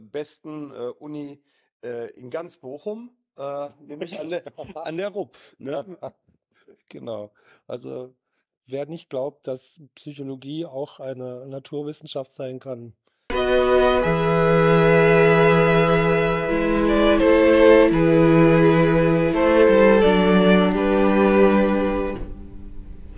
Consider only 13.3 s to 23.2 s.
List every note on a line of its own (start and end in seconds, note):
13.30 14.03 B3
13.30 14.01 F#4
13.30 17.18 B4
13.30 14.02 D#5
14.01 16.49 E3
14.01 16.48 G#4
14.01 16.84 E5
16.48 17.19 G#3
16.48 20.01 E4
16.87 17.18 D5
17.18 17.91 A3
17.18 17.88 A4
17.18 17.89 C5
17.91 19.32 E3
17.91 19.33 G#4
17.91 19.33 B4
19.32 19.67 A3
19.32 20.71 A4
19.32 20.01 C5
19.67 20.03 G3
20.01 20.73 F#3
20.01 22.16 D4
20.01 20.72 D5
20.71 22.14 G3
20.71 22.12 G4
20.71 22.17 B4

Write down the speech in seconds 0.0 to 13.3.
besten äh, Uni äh, in ganz Bochum, äh, nämlich an der, an der RUP. Ne? Genau. Also wer nicht glaubt, dass Psychologie auch eine Naturwissenschaft sein kann,